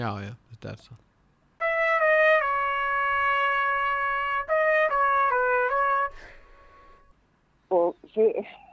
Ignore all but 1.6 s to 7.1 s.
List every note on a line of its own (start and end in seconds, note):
1.60 2.00 E5
2.00 2.40 D#5
2.40 4.46 C#5
4.48 4.89 D#5
4.90 5.30 C#5
5.30 5.69 B4
5.69 6.10 C#5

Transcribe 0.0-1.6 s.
Já, já, þetta er það.